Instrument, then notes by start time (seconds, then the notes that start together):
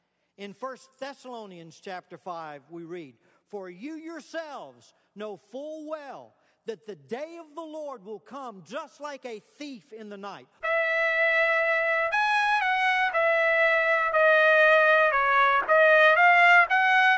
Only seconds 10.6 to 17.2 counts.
trumpet
10.63 E5
12.11 G#5
12.61 F#5
13.13 E5
14.12 D#5
15.11 C#5
15.68 D#5
16.16 F5
16.69 F#5